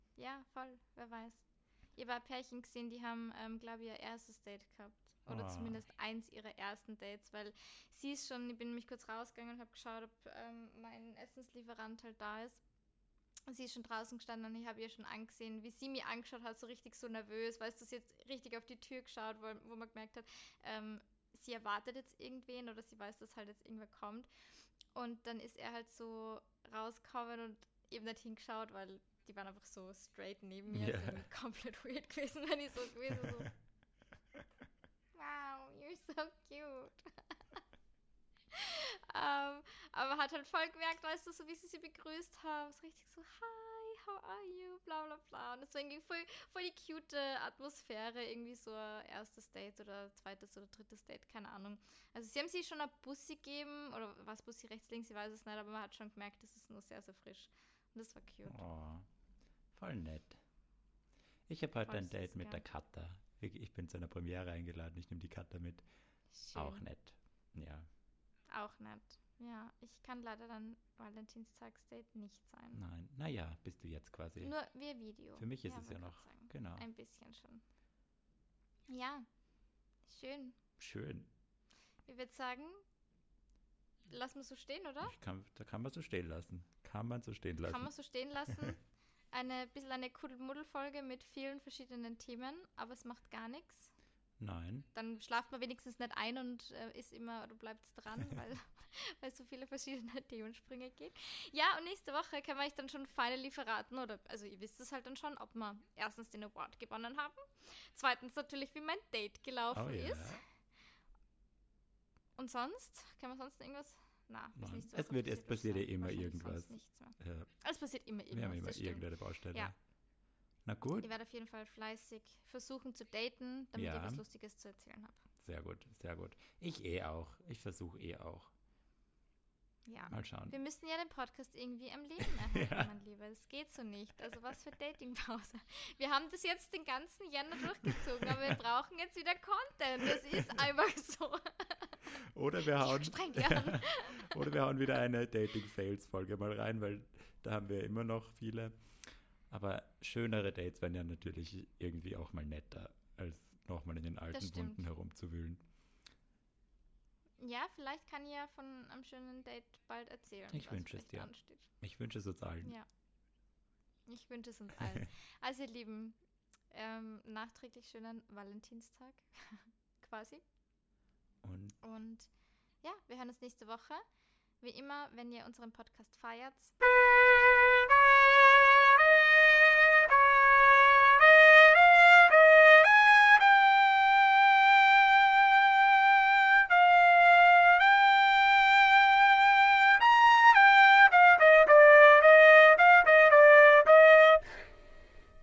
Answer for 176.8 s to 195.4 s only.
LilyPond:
\new Staff \with { instrumentName = "trumpet" } { \time 4/4 \tempo 4 = 109 b'2 cis''2 | dis''2 cis''2 | dis''4 f''4 dis''4 gis''4 | g''1~ |
g''2 f''2 | g''1 | ais''4 g''4 f''8 dis''8 d''4 | dis''4 f''8 dis''8 d''4 dis''4 | }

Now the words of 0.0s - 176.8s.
Ja, voll, wer weiß. Ich habe ein Pärchen gesehen, die haben, ähm, glaube ich, ihr erstes Date gehabt. Oder Ah. zumindest eins ihrer ersten Dates, weil sie ist schon, ich bin nämlich kurz rausgegangen und habe geschaut, ob ähm, mein Essenslieferant halt da ist. Und sie ist schon draußen gestanden und ich habe ihr schon angesehen, wie sie mir angeschaut hat, so richtig so nervös, weißt du, sie jetzt richtig auf die Tür geschaut, wo, wo man gemerkt hat, ähm, sie erwartet jetzt irgendwen oder sie weiß, dass halt jetzt irgendwer kommt. Und dann ist er halt so rausgekommen und eben nicht hingeschaut, weil die waren einfach so straight neben mir. Das wäre komplett weird gewesen, wenn ich so gewesen so. wow, you're so cute. ähm, aber hat halt voll gemerkt, weißt du, so wie sie sie begrüßt haben, so richtig so, hi, how are you, bla bla bla. Und deswegen ging voll, voll die cute Atmosphäre, irgendwie so ein erstes Date oder zweites oder drittes Date, keine Ahnung. Also sie haben sich schon ein Bussi gegeben, oder was Bussi rechts, links, ich weiß es nicht, aber man hat schon gemerkt, das ist nur sehr, sehr frisch. Und das war cute. Oh, voll nett. Ich habe heute Voll ein Date mit gell? der Katha. Ich ich bin zu einer Premiere eingeladen. Ich nehme die Katha mit. Schön. Auch nett. Ja, Auch nett. Ja, ich kann leider dann Valentinstagsdate nicht sein. nein. Naja, bist du jetzt quasi. Nur via Video. Für mich ist es ja noch. sagen. Genau. Ein bisschen schon. Ja, schön. Schön. Ich würde sagen, lassen wir so stehen, oder? Ich kann, da kann man so stehen lassen. Kann man so stehen lassen. Kann man so stehen lassen. Eine bisschen eine Kuddelmuddel-Folge mit vielen verschiedenen Themen, aber es macht gar nichts. Nein. Dann schlaft man wenigstens nicht ein und äh, ist immer oder bleibt dran, weil, es so viele verschiedene Themensprünge geht. Ja, und nächste Woche können wir euch dann schon finally verraten, oder also ihr wisst es halt dann schon, ob wir erstens den Award gewonnen haben, zweitens natürlich, wie mein Date gelaufen Oh ja. ist. Und sonst? Können wir sonst irgendwas? Na, ist Nein. nichts, Es wird- passiert es passiert ja immer irgendwas. Ja, Es passiert immer irgendwas. wir haben immer irgendeine Baustelle. Ja. Na gut, Ich werde auf jeden Fall fleißig versuchen zu daten, damit Ja. ich was Lustiges zu erzählen habe. sehr gut, sehr gut. Ich eh auch. Ich versuche eh auch. Ja. Mal schauen. Wir müssen ja den Podcast irgendwie am Leben erhalten, mein Lieber. Das geht so nicht. Also was für Datingpause. Wir haben das jetzt den ganzen Jänner durchgezogen, aber wir brauchen jetzt wieder Content. Das ist einfach so. Oder wir hauen, lernen. oder wir hauen wieder eine Dating-Fails-Folge mal rein, weil da haben wir immer noch viele. Aber schönere Dates wären ja natürlich irgendwie auch mal netter, als nochmal in den alten. Wunden herumzuwühlen. Ja, vielleicht kann ich ja von einem schönen Date bald erzählen. Ich wünsche es dir. Ansteht. Ich wünsche es uns allen. Ja. Ich wünsche es uns allen. Also, ihr Lieben, ähm, nachträglich schönen Valentinstag quasi. Und Und ja, wir hören uns nächste Woche. Wie immer, wenn ihr unseren Podcast feiert,